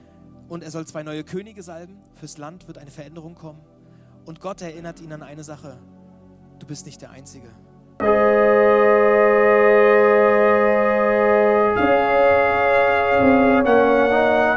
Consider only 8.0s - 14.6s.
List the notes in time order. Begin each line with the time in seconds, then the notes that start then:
8.00 G#3 G#4 C5 D#5
11.75 C#4 C#5 F5
13.20 C4
13.64 A#3 C#4 F#5
14.10 D#4